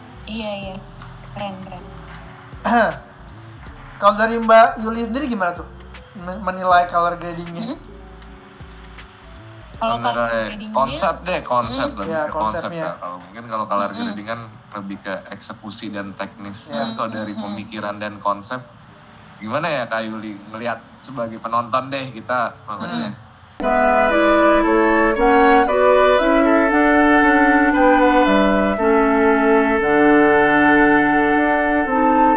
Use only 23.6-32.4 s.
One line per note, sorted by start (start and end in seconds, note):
23.60 24.65 G#3
23.60 24.10 B3
23.60 24.62 B4
23.60 24.11 E5
24.10 25.13 E4
24.10 24.63 D5
24.62 25.16 A3
24.62 25.14 A4
24.62 25.17 C#5
25.14 25.66 A#3
25.14 25.66 C#4
25.14 25.66 C#5
25.14 25.67 F#5
25.66 26.17 B3
25.66 26.18 F#4
25.66 26.44 B4
25.66 26.18 D5
26.18 26.71 C#4
26.18 26.68 E4
26.18 26.70 E5
26.44 27.72 A4
26.68 28.75 D4
26.68 27.22 D4
26.68 27.73 F#5
27.22 27.73 C#4
27.72 28.25 B3
27.72 28.76 B4
27.72 27.99 G5
27.99 28.24 F#5
28.24 28.77 G3
28.24 29.80 E5
28.77 29.80 A3
28.77 29.80 C#4
28.77 32.37 A4
29.80 31.35 D3
29.80 31.87 D4
29.80 31.88 F#5
31.35 31.85 D4
31.85 32.37 C4
31.85 32.37 D#4
31.85 32.37 A5